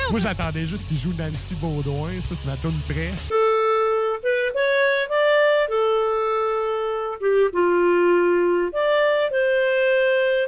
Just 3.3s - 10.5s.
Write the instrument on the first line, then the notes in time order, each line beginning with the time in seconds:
clarinet
3.30 A4
4.22 B4
4.54 C#5
5.09 D5
5.68 A4
7.20 G4
7.52 F4
8.72 D5
9.31 C5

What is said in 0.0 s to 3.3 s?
Moi, j'attendais juste qu'il joue Nancy Baudouin, ça, c'est ma toune près.